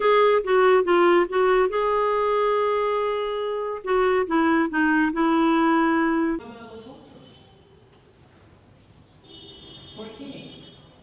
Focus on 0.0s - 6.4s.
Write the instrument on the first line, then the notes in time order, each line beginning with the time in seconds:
clarinet
0.00 G#4
0.44 F#4
0.84 F4
1.29 F#4
1.69 G#4
3.83 F#4
4.26 E4
4.69 D#4
5.12 E4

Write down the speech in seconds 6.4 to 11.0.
ama a los otros? ¿Por qué?